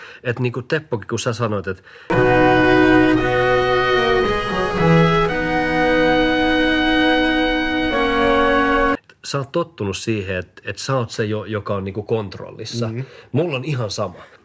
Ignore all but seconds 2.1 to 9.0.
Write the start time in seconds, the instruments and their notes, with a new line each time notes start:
2.10 double bass B2, cello D#4, flute F#4, oboe B4
3.15 double bass B3, cello F#4, flute B4, oboe D#5
3.96 double bass A#3
4.23 double bass G#3, cello G#4
4.50 double bass F#3
4.76 double bass E3, oboe E5
5.27 double bass B3, cello D#4, oboe F#5
7.90 double bass A#3, cello C#4, flute C#5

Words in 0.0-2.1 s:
että niin kuin Teppokin, kun sä sanoit, että,